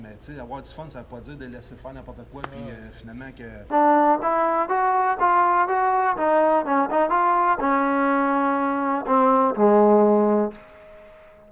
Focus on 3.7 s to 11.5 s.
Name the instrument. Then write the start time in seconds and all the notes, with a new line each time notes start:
trombone
3.70 D4
4.22 E4
4.68 F#4
5.19 F4
5.68 F#4
6.16 D#4
6.65 C#4
6.90 D#4
7.09 F4
7.60 C#4
9.06 C4
9.55 G#3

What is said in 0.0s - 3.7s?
Mais tu sais, avoir du fun, ça ne veut pas dire de laisser faire n'importe quoi. Puis euh, finalement, que.